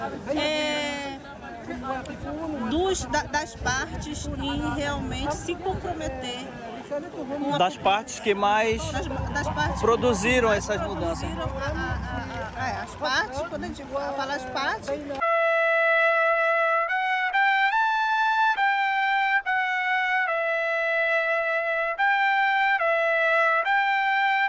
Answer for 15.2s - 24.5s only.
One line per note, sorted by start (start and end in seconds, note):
15.20 16.88 E5
16.88 17.30 F#5
17.33 17.71 G5
17.71 18.56 A5
18.56 19.41 G5
19.45 20.27 F#5
20.27 21.96 E5
21.97 22.79 G5
22.79 23.63 E5
23.64 24.49 G5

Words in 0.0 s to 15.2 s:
é, dos, da, das partes em realmente se comprometer das partes que mais das, das partes produziram essas mudanças. A, a, a, é, as partes, quando a gente fala as partes,